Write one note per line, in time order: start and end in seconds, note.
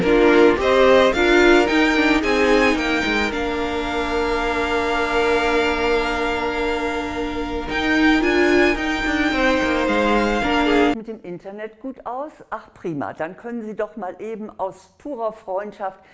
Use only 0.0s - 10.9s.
0.00 0.57 A#3
0.00 0.56 D4
0.00 0.60 F4
0.00 0.55 A#4
0.56 1.12 C4
0.56 1.11 G4
0.56 1.14 C5
0.56 1.13 D#5
1.13 1.69 D4
1.13 1.66 F4
1.13 2.20 A#4
1.13 1.66 F5
1.66 1.93 D#4
1.66 2.23 D#4
1.66 2.21 G5
1.95 2.21 D4
2.20 2.75 C4
2.20 3.30 D#4
2.20 2.74 G#4
2.20 2.77 G#5
2.75 3.02 A#3
2.75 9.34 A#4
2.75 3.32 G5
3.05 3.31 G#3
3.31 7.68 A#3
3.31 7.67 D4
3.31 7.68 F5
7.67 8.20 D#4
7.67 8.22 D#4
7.67 8.22 G5
8.20 8.75 D4
8.20 8.75 F4
8.20 8.76 G#5
8.75 9.02 D#4
8.75 10.40 D#4
8.75 9.86 G5
9.06 9.32 D4
9.32 9.59 C4
9.32 10.42 C5
9.63 9.87 A#3
9.87 10.42 G#3
9.87 10.94 F5
10.42 10.94 A#3
10.42 10.94 D4
10.42 10.65 A#4
10.65 10.92 G#4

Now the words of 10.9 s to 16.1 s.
mit dem Internet gut aus? Ach prima, dann können Sie doch mal eben aus purer Freundschaft